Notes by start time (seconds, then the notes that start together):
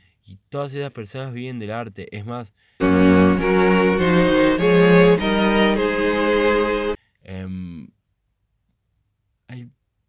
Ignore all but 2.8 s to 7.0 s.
2.80 F#2 A#3 C#4 F#4
3.36 F#3 C#4 F#4 A#4
3.98 F3 D#4 C5
4.28 D#3
4.57 F3 G#3 G#4 C#5
5.17 G3 D#4 A#4 D#5
5.75 G#3 G#4 C5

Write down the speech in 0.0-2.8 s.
Y todas esas personas viven del arte. Es más,